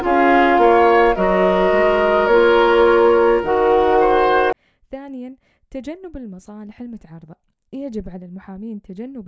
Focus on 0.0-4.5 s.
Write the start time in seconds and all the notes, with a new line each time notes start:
0.00 C#4 F4 G#4 F5
0.57 A#3 C#5
1.15 F#3 F#4 A#4 D#5
1.71 G#3
2.26 A#3 F4 C#5
3.43 D#3 F#4 F#5
4.00 C5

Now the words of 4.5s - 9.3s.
ثانيا تجنب المصالح المتعارضة. يجب على المحامين تجنب